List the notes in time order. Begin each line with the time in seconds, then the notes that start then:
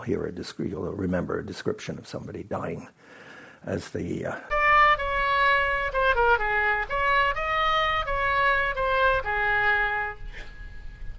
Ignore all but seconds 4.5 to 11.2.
4.50 D5
4.97 C#5
5.92 C5
6.15 A#4
6.38 G#4
6.89 C#5
7.35 D#5
8.05 C#5
8.75 C5
9.24 G#4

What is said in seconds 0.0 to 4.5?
hear a descri- you'll remember a description of somebody dying as the uh,